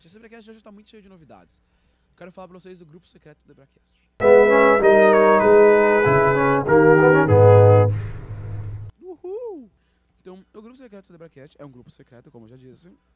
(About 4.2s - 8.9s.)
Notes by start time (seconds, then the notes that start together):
4.20 G#3 B3 B4 E5
4.48 C#4
4.79 G3 D#4 A#4 D#5
5.13 C#5
5.39 G#3 G#4 B4
6.04 C#3 E4
6.34 C#4
6.66 D#3 A#3 G4 A#4
7.00 B3
7.12 C#4
7.27 G#2 B3 D#4 G#4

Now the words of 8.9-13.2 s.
Uhul! Então, o grupo secreto do Debracast é um grupo secreto, como eu já disse,